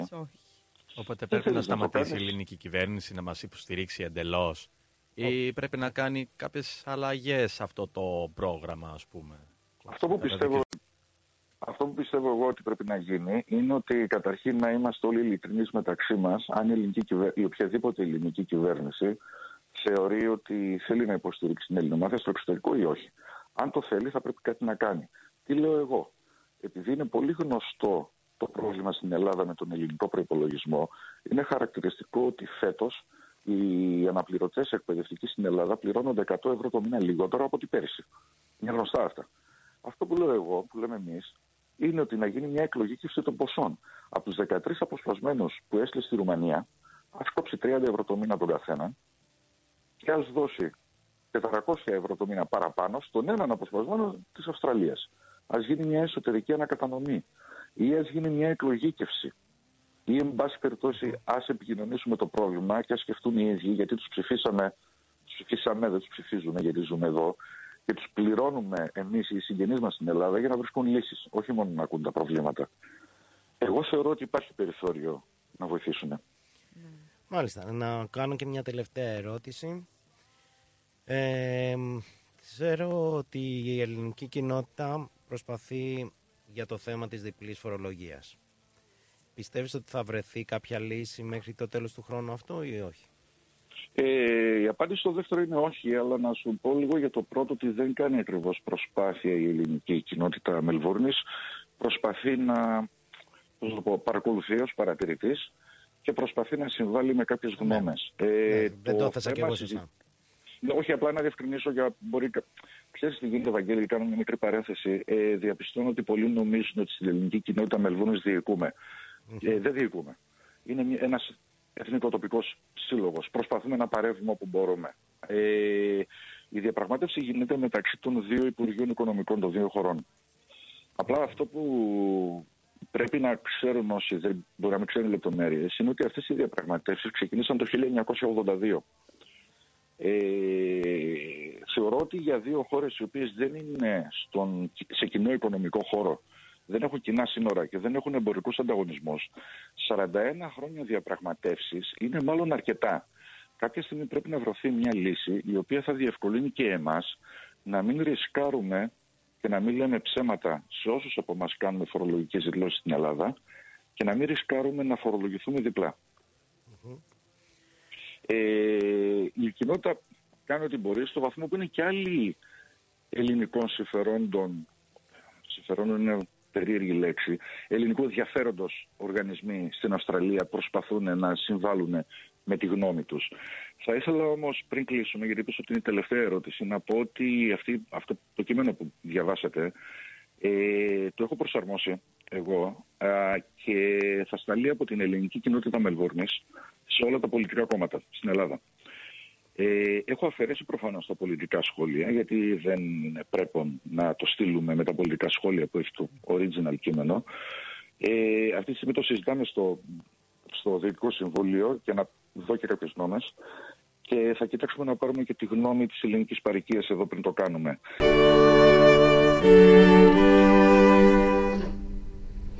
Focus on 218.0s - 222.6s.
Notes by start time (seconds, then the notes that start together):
218.00 D3 A3 F#4 D5
219.41 F#3 D4 A4
220.12 G3 G4 B4